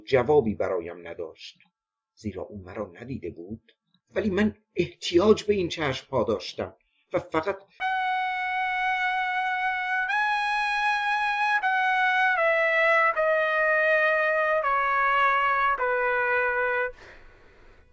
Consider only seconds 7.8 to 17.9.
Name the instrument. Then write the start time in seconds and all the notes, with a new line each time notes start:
trumpet
7.80 F#5
10.08 G#5
11.62 F#5
12.36 E5
13.15 D#5
14.63 C#5
15.78 B4